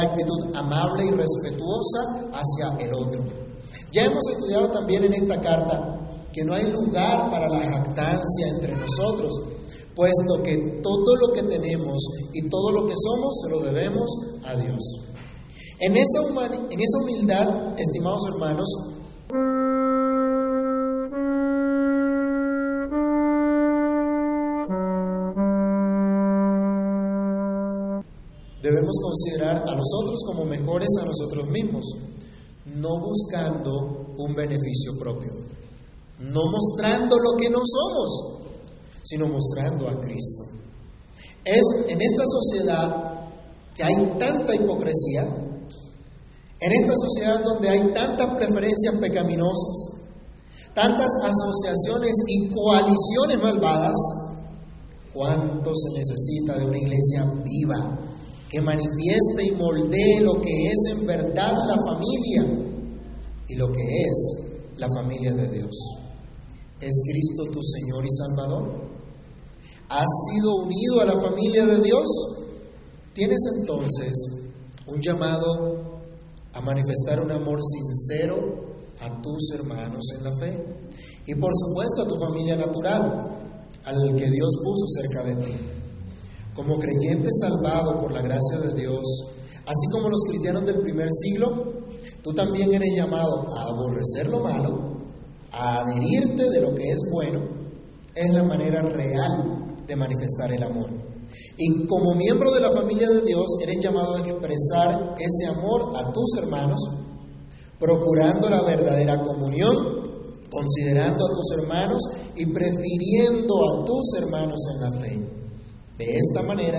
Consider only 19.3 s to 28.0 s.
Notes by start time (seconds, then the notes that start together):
19.30 C4
21.10 C#4
22.89 D4
24.67 F#3
25.34 G3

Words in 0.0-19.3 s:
actitud amable y respetuosa hacia el otro. Ya hemos estudiado también en esta carta que no hay lugar para la jactancia entre nosotros, puesto que todo lo que tenemos y todo lo que somos se lo debemos a Dios. En esa, en esa humildad, estimados hermanos,